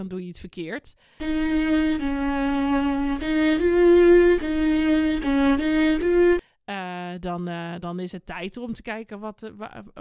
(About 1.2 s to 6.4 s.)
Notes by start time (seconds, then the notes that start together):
1.20 D#4
1.99 C#4
3.21 D#4
3.59 F4
4.40 D#4
5.23 C#4
5.58 D#4
6.01 F4